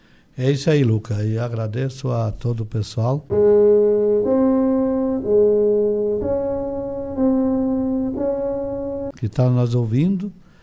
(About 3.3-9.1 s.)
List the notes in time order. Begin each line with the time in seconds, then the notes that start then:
3.30 G#3
4.24 C4
5.24 G#3
6.21 C#4
7.15 C4
8.16 C#4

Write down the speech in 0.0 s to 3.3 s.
É isso aí, Luca, e agradeço a todo o pessoal